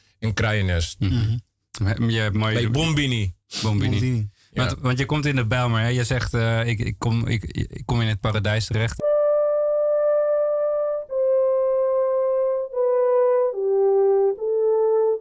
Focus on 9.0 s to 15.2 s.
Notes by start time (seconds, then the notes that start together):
9.00 D5
11.08 C5
12.72 B4
13.52 G4
14.38 A4